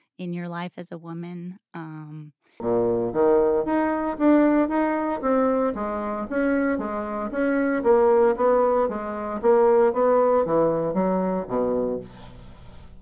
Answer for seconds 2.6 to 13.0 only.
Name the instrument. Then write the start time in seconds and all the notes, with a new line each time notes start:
bassoon
2.60 A#2
3.13 D#3
3.64 D#4
4.18 D4
4.68 D#4
5.21 C4
5.74 G#3
6.29 C#4
6.78 G#3
7.31 C#4
7.83 A#3
8.36 B3
8.88 G#3
9.41 A#3
9.93 B3
10.45 E3
10.93 F#3
11.47 B2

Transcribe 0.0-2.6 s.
in your life as a woman. Um,